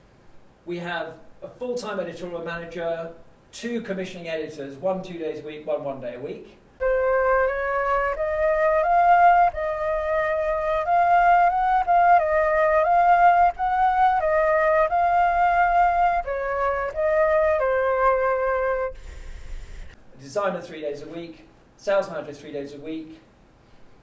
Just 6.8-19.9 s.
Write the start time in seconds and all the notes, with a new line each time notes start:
6.80 C5
7.47 C#5
8.15 D#5
8.83 F5
9.53 D#5
10.85 F5
11.49 F#5
11.86 F5
12.19 D#5
12.83 F5
13.56 F#5
14.20 D#5
14.89 F5
16.24 C#5
16.94 D#5
17.59 C5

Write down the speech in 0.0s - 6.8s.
We have a full-time editorial manager, two commissioning editors, one two days a week, one one day a week